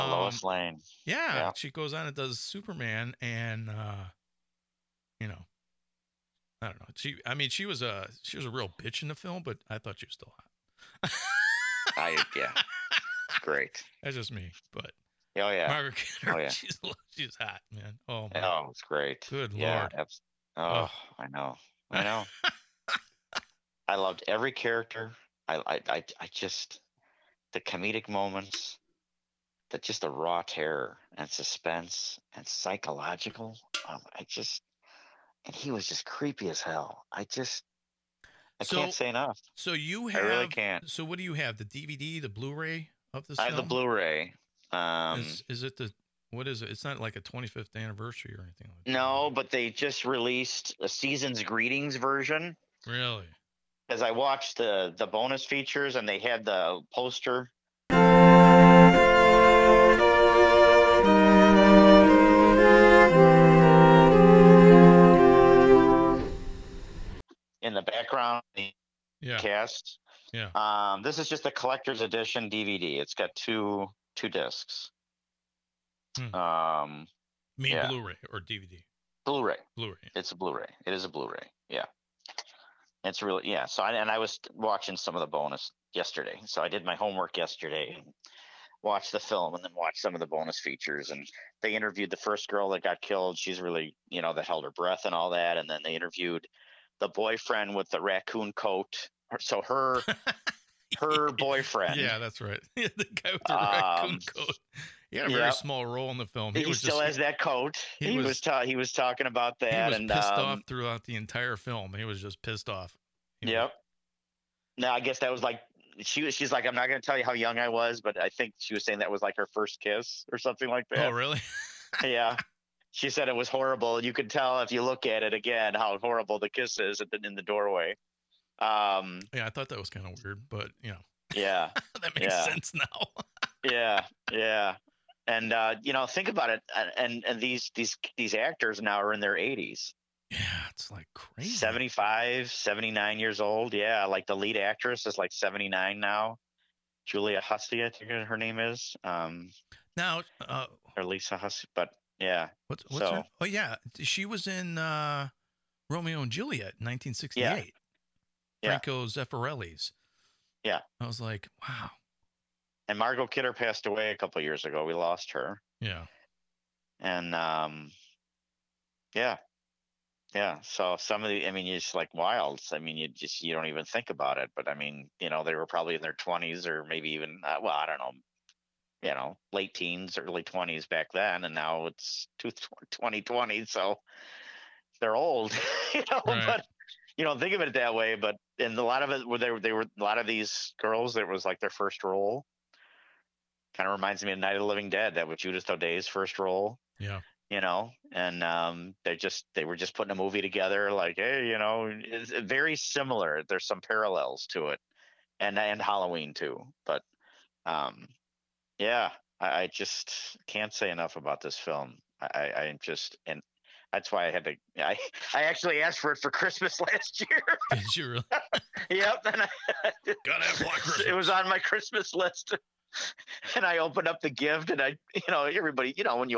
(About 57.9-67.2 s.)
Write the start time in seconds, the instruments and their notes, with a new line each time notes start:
57.90 cello F3 C4, saxophone A4, violin F5
58.92 cello A3 F4, saxophone C5
59.97 cello A#3, saxophone A#4, violin D5
61.02 cello G3 D#4, violin D#5
61.55 violin D5
62.07 cello G#3, violin C5
62.57 cello F4, saxophone G#4
63.08 cello E3 C4, saxophone G4
63.61 violin A#4
64.11 cello F3, violin G#4
64.64 saxophone F4
65.15 cello C3, violin G4
65.68 saxophone E4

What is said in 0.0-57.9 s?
um, Lois Lane. yeah, Yeah. she goes on and does Superman, and uh, you know, I don't know. She, I mean, she was a she was a real bitch in the film, but I thought she was still hot. I yeah. Great. That's just me, but Oh yeah. Margaret Kidder, Oh, yeah. she's she's hot, man. Oh my Oh, it's great. Good yeah, lord. abs- oh, Oh. I know. I know. I loved every character. I, I, I, I just the comedic moments, the just the raw terror and suspense and psychological. Um, I just and he was just creepy as hell. I just I So, can't say enough. So you have I really can't. So what do you have? The DVD, the Blu-ray of this I have the? Blu-ray. Um, is, is it the what is it? It's not like a 25th anniversary or anything like that. no, but they just released a season's greetings version. Really? As I watched the the bonus features and they had the poster